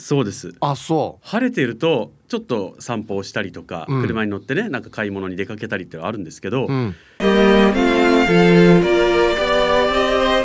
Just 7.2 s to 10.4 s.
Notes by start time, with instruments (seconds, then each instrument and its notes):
7.20 cello G3, viola A#3, violin G4 D#5
7.72 cello A3, viola C4, violin F4 F5
8.27 cello F3, viola F4, violin A4
8.82 cello A#3, violin A#4 D5
9.36 cello B3, viola G4, violin D5
9.88 cello C4, violin D#5
10.19 violin C5